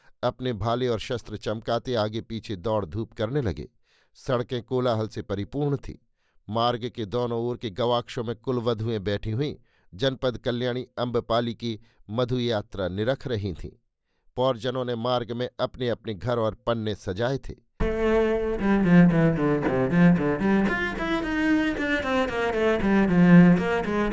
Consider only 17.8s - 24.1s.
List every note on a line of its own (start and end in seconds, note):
17.80 18.59 A3
18.59 18.84 G3
18.84 19.10 F3
19.11 19.36 E3
19.36 19.63 D3
19.68 19.90 C3
19.90 20.17 F3
20.18 20.39 D3
20.39 20.65 G3
20.68 20.95 F4
20.98 21.23 E4
21.23 21.75 D#4
21.77 22.03 D4
22.03 22.29 C4
22.29 22.53 A#3
22.53 22.79 A3
22.82 23.08 G3
23.08 23.57 F3
23.57 23.84 A#3
23.85 24.11 G#3